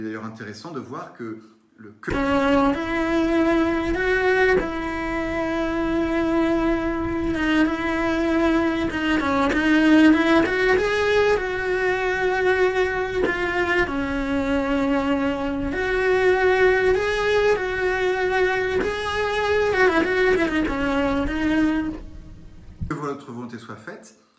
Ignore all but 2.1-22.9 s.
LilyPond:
\new Staff \with { instrumentName = "cello" } { \time 4/4 \tempo 4 = 97 cis'4 e'2 fis'4 | e'1~ | e'8 dis'8 e'2 dis'8 cis'8 | dis'4 e'8 fis'8 gis'4 fis'4~ |
fis'2 f'4 cis'4~ | cis'2 fis'2 | gis'4 fis'2 gis'4~ | gis'8 fis'16 e'16 fis'8 e'16 dis'16 cis'4 dis'4 | }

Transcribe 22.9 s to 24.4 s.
votre volonté soit faite